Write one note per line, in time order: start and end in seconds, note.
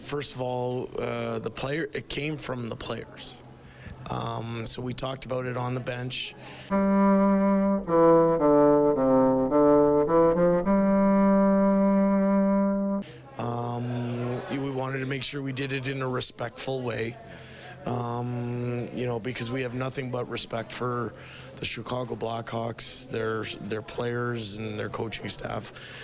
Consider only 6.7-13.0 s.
6.70 7.81 G3
7.86 8.38 E3
8.38 8.94 D3
8.94 9.49 C3
9.49 10.05 D3
10.06 10.34 E3
10.34 10.62 F3
10.64 13.02 G3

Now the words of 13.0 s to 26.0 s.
Um, we wanted to make sure we did it in a respectful way. Um, you know, because we have nothing but respect for the Chicago Blackhawks, their their players and their coaching staff.